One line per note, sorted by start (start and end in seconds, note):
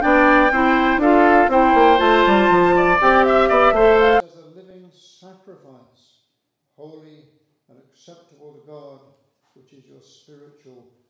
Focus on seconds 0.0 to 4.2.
0.00 0.51 B3
0.00 0.50 D4
0.00 0.52 D5
0.00 1.00 G5
0.51 0.97 C4
0.51 1.02 E4
0.51 1.01 C5
0.97 1.46 D4
0.97 1.50 F4
0.97 1.50 A4
0.97 1.50 F5
1.48 1.73 C4
1.48 1.97 E4
1.48 2.74 C5
1.48 1.99 G5
1.74 1.99 A#3
1.97 2.24 A3
1.97 2.96 F4
1.97 2.98 A5
2.26 2.49 G3
2.49 2.99 F3
2.76 3.25 D5
3.01 3.50 C4
3.01 3.75 G4
3.01 3.24 G5
3.24 3.98 E5
3.24 3.48 E5
3.48 3.71 B3
3.48 3.73 D5
3.71 4.20 A3
3.71 4.20 A4
3.71 4.20 C5
4.00 4.20 F5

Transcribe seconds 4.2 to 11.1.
as a living sacrifice, holy and acceptable to God, which is your spiritual